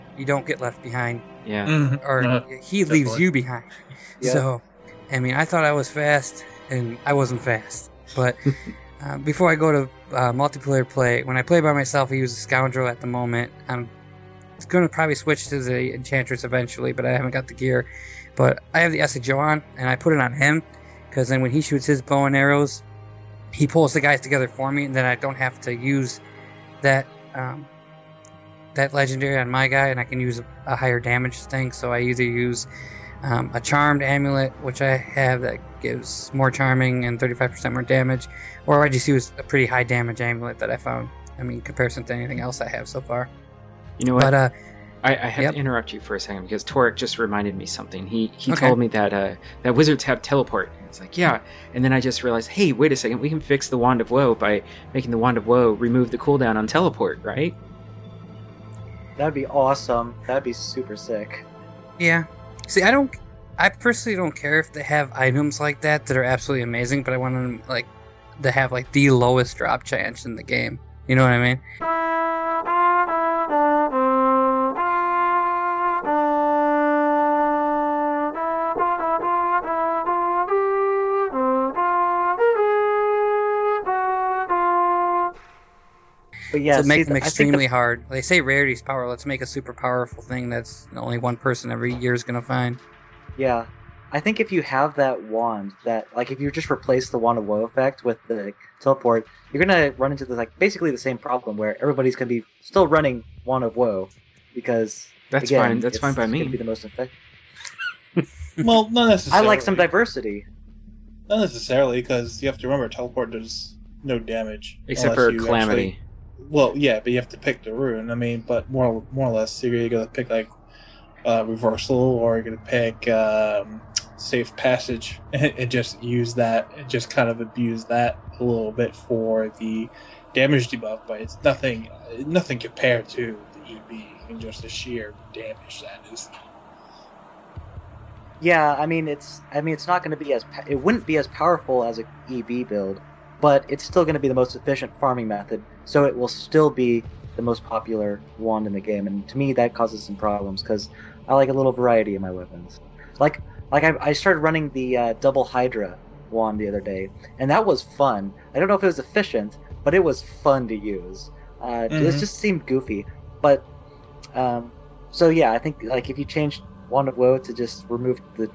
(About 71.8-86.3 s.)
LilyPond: \new Staff \with { instrumentName = "trombone" } { \time 4/4 \tempo 4 = 142 e'2 f'4 e'4 | d'4 c'2 f'4~ | f'2 d'2~ | d'2.~ d'8 e'8~ |
e'8 f'8 e'8 f'4 e'4 f'8~ | f'8 g'2 c'4 f'8~ | f'4 ais'8 gis'2~ gis'8~ | gis'8 fis'4. f'2 | }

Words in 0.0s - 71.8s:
you don't get left behind, Yeah. Mhm. or he leaves definitely. you behind. Yeah. So, I mean, I thought I was fast, and I wasn't fast. But uh, before I go to uh, multiplayer play, when I play by myself, I use a scoundrel at the moment. I'm going to probably switch to the enchantress eventually, but I haven't got the gear. But I have the Ess of Johan, and I put it on him because then when he shoots his bow and arrows, he pulls the guys together for me, and then I don't have to use that um, that legendary on my guy, and I can use a, a higher damage thing. So I either use um, a charmed amulet, which I have that gives more charming and 35% more damage, or I just use a pretty high damage amulet that I found. I mean, comparison to anything else I have so far. You know what? But uh, I, I have Yep. to interrupt you for a second because Torek just reminded me something. He he Okay. told me that uh, that wizards have teleport. And It's like yeah, and then I just realized, hey, wait a second, we can fix the wand of woe by making the wand of woe remove the cooldown on teleport, right? That'd be awesome. That'd be super sick. yeah, see, I don't, I personally don't care if they have items like that that are absolutely amazing, but I want them like to have like the lowest drop chance in the game. You know what I mean?